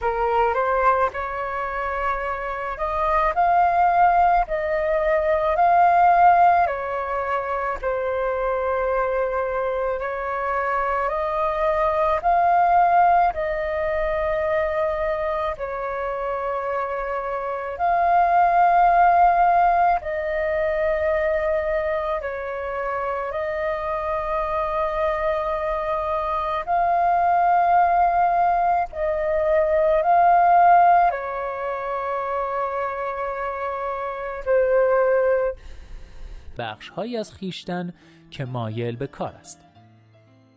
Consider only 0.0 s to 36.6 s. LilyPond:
\new Staff \with { instrumentName = "flute" } { \time 4/4 \tempo 4 = 54 ais'8 c''8 cis''4. dis''8 f''4 | dis''4 f''4 cis''4 c''4~ | c''4 cis''4 dis''4 f''4 | dis''2 cis''2 |
f''2 dis''2 | cis''4 dis''2. | f''2 dis''4 f''4 | cis''2. c''4 | }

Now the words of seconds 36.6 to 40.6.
بخش هایی از خیشتن که مایل به کار است.